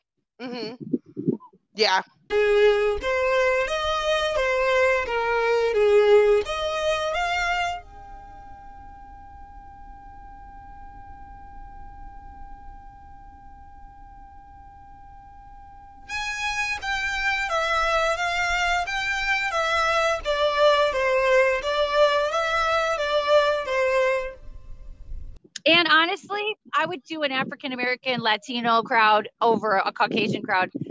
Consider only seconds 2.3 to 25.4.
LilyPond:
\new Staff \with { instrumentName = "violin" } { \time 4/4 \tempo 4 = 87 gis'4 c''4 dis''4 c''4 | ais'4 gis'4 dis''4 f''4 | g''1~ | g''1~ |
g''1 | gis''4 g''4 e''4 f''4 | g''4 e''4 d''4 c''4 | d''4 e''4 d''4 c''4 | }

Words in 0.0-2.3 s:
hmm Yeah.